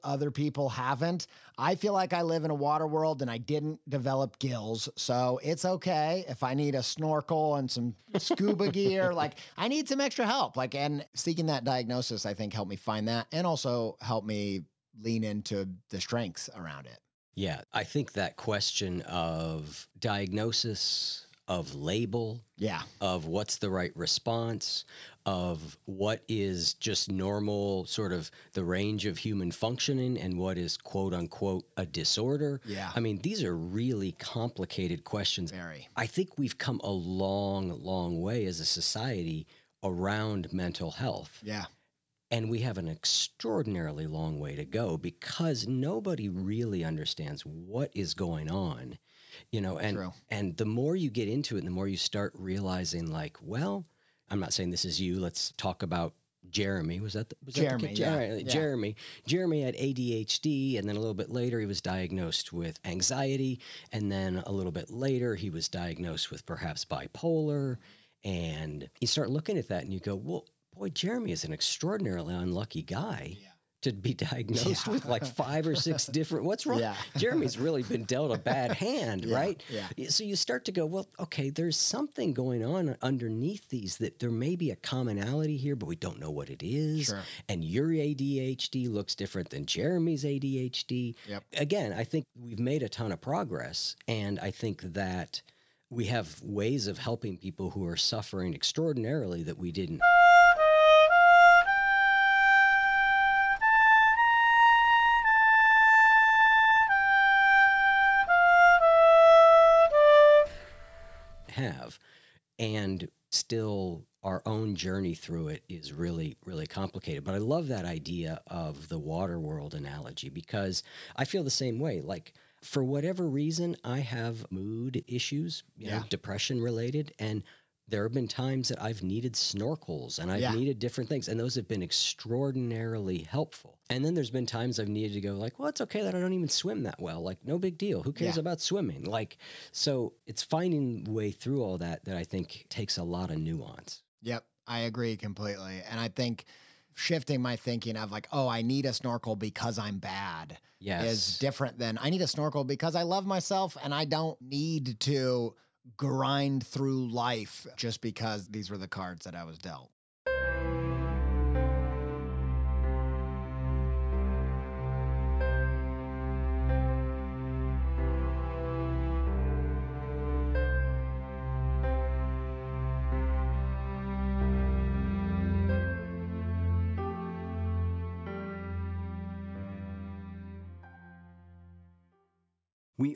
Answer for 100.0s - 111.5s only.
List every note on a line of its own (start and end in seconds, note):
100.00 100.55 F5
100.56 101.09 D#5
101.09 101.64 F5
101.64 103.57 G5
103.60 104.15 A5
104.15 105.23 A#5
105.23 106.88 A5
106.88 108.25 G5
108.26 108.79 F5
108.79 109.89 E5
109.90 110.45 D5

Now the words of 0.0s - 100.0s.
other people haven't. I feel like I live in a water world and I didn't develop gills. So it's okay if I need a snorkel and some scuba gear. Like I need some extra help. Like, and seeking that diagnosis, I think helped me find that and also helped me lean into the strengths around it. Yeah, I think that question of diagnosis, of label, Yeah. of what's the right response, of what is just normal, sort of the range of human functioning, and what is quote unquote a disorder. Yeah. I mean, these are really complicated questions. Very. I think we've come a long, long way as a society around mental health. Yeah. And we have an extraordinarily long way to go because nobody really understands what is going on. You know, and True. and the more you get into it, the more you start realizing like, well, I'm not saying this is you. Let's talk about Jeremy. Was that the, was Jeremy, That the yeah, right, yeah. Jeremy. Jeremy had ADHD, and then a little bit later he was diagnosed with anxiety, and then a little bit later he was diagnosed with perhaps bipolar. And you start looking at that, and you go, well, boy, Jeremy is an extraordinarily unlucky guy to be diagnosed Yeah. with like five or six different what's wrong Yeah. jeremy's really been dealt a bad hand Yeah, right yeah. so you start to go well okay there's something going on underneath these that there may be a commonality here but we don't know what it is Sure. and your adhd looks different than jeremy's adhd Yep. again i think we've made a ton of progress and i think that we have ways of helping people who are suffering extraordinarily that we didn't